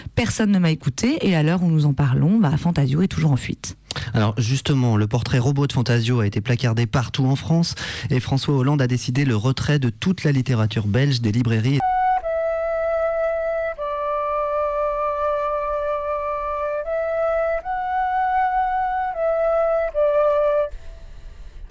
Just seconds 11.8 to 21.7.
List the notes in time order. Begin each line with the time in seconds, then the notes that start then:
11.80 F#5
12.22 E5
13.77 D5
16.84 E5
17.63 F#5
19.13 E5
19.93 D5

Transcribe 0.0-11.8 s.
Personne ne m'a écouté. Et à l'heure où nous en parlons, bah, Fantasio est toujours en fuite. Alors justement, le portrait robot de Fantasio a été placardé partout en France et François Hollande a décidé le retrait de toute la littérature belge des librairies et